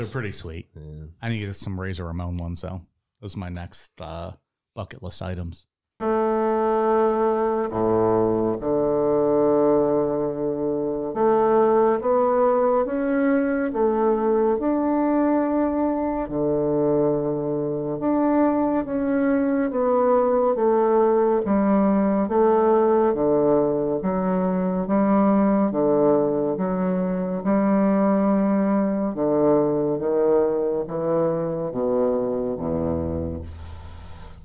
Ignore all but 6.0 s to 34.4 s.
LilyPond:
\new Staff \with { instrumentName = "bassoon" } { \time 4/4 \tempo 4 = 70 a2 a,4 d4~ | d2 a4 b4 | cis'4 a4 d'2 | d2 d'4 cis'4 |
b4 a4 g4 a4 | d4 fis4 g4 d4 | fis4 g2 d4 | dis4 e4 b,4 e,4 | }